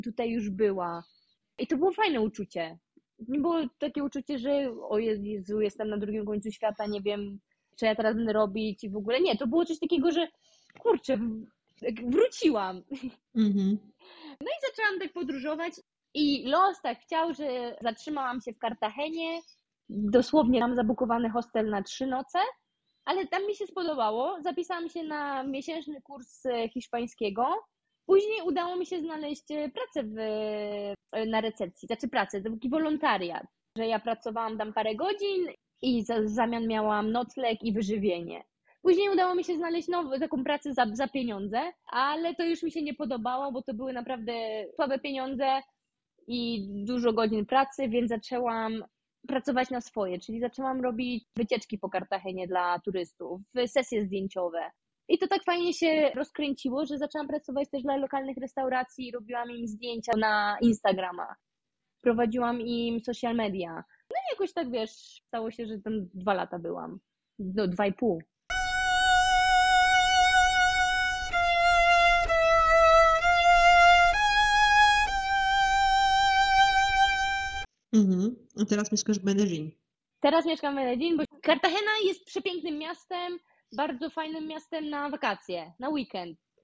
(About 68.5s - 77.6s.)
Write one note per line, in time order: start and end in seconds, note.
68.50 71.31 F#5
71.32 72.25 F5
72.28 73.20 E5
73.20 74.13 F5
74.13 75.07 G#5
75.07 77.64 G5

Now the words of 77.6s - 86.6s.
Mhm. A teraz mieszkasz w Medellin. Teraz mieszkam w Medellin, bo Cartagena jest przepięknym miastem, bardzo fajnym miastem na wakacje, na weekend